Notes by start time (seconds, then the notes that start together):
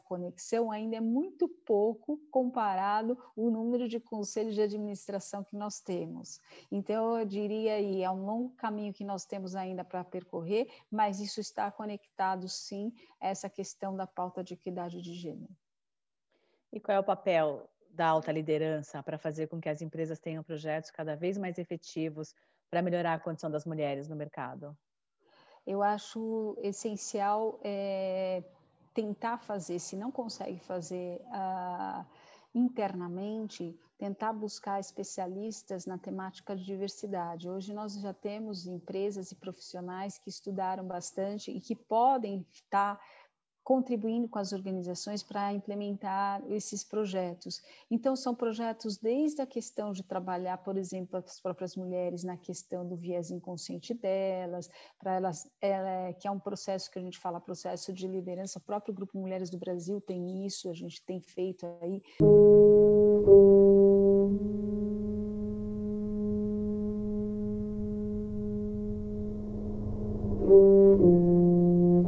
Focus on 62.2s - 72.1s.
62.20 G#3
63.25 G3
64.28 G#3
70.46 G3
71.01 F3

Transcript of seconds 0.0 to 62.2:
conexão, ainda é muito pouco comparado o número de conselhos de administração que nós temos. Então, eu diria aí, é um longo caminho que nós temos ainda para percorrer, mas isso está conectado, sim, a essa questão da pauta de equidade de gênero. E qual é o papel da alta liderança para fazer com que as empresas tenham projetos cada vez mais efetivos para melhorar a condição das mulheres no mercado? Eu acho essencial é, tentar fazer, se não consegue fazer uh, internamente, tentar buscar especialistas na temática de diversidade. Hoje nós já temos empresas e profissionais que estudaram bastante e que podem estar contribuindo com as organizações para implementar esses projetos. Então, são projetos desde a questão de trabalhar, por exemplo, as próprias mulheres na questão do viés inconsciente delas, para elas, ela, que é um processo que a gente fala, processo de liderança, o próprio Grupo Mulheres do Brasil tem isso, a gente tem feito aí